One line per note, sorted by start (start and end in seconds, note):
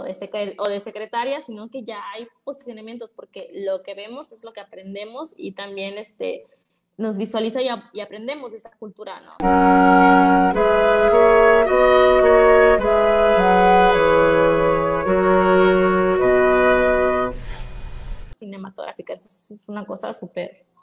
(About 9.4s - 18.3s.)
9.40 10.52 F#3
9.40 10.52 C#4
9.40 10.54 A#4
9.40 10.53 F#5
10.52 11.09 G#3
10.52 11.65 G#4
10.52 11.11 B4
10.52 11.66 E5
11.10 11.67 A#3
11.10 11.65 C#5
11.65 12.21 B3
11.65 12.78 F#4
11.65 12.22 D#5
11.65 12.80 D#5
12.21 12.77 A#3
12.21 12.78 C#5
12.77 13.34 G#3
12.77 15.05 G#4
12.77 15.05 B4
12.77 13.39 E5
13.36 13.92 F#3
13.36 13.92 F#5
13.92 15.06 E3
13.92 16.17 C#5
15.05 16.19 F#3
15.05 17.31 F#4
15.05 16.19 A#4
16.17 17.33 B2
16.17 17.32 B4
16.17 17.31 D#5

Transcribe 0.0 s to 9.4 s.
este, o, de o de secretaria, sino que ya hay posicionamientos, porque lo que vemos es lo que aprendemos y también este, nos visualiza y, a- y aprendemos de esa cultura ¿no?